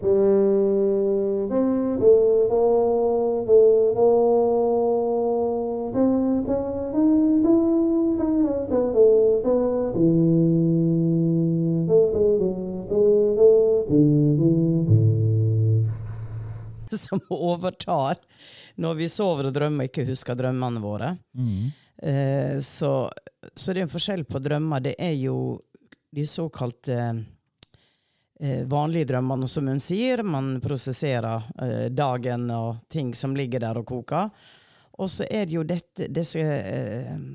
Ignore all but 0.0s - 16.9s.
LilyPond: \new Staff \with { instrumentName = "tuba" } { \time 4/4 \tempo 4 = 121 g2. c'4 | a4 ais2 a4 | ais1 | c'4 cis'4 dis'4 e'4~ |
e'8 dis'8 cis'8 b8 a4 b4 | e1 | a8 gis8 fis4 gis4 a4 | d4 e4 a,2 | }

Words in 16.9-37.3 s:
som overtar når vi sover og drømmer og ikke husker drømmene våre. Eh, så, så det er en forskjell på drømmer. Det er jo de såkalte eh, vanlige drømmene, som hun sier. Man prosesserer eh, dagen og ting som ligger der og koker. Og så er det jo dette, disse eh,